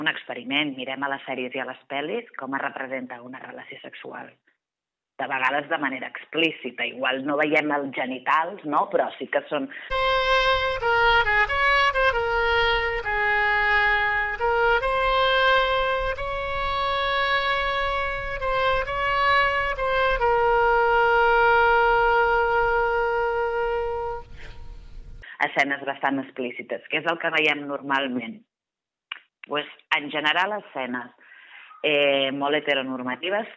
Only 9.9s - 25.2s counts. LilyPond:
\new Staff \with { instrumentName = "oboe" } { \time 4/4 \tempo 4 = 134 c''2 ais'4 gis'8 cis''8~ | cis''8 c''8 ais'2 gis'4~ | gis'2 ais'4 c''4~ | c''2 cis''2~ |
cis''2. c''4 | cis''2 c''4 ais'4~ | ais'1~ | ais'1 | }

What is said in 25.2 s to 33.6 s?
escenes bastant explícites. Què és el que veiem normalment? Pues, en general, escenes eh, molt heteronormatives,